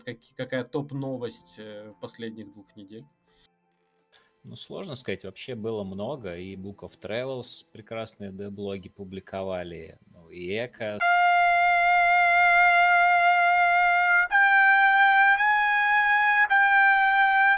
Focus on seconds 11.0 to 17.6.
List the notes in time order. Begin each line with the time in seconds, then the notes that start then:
11.00 F5
14.30 G5
15.37 G#5
16.49 G5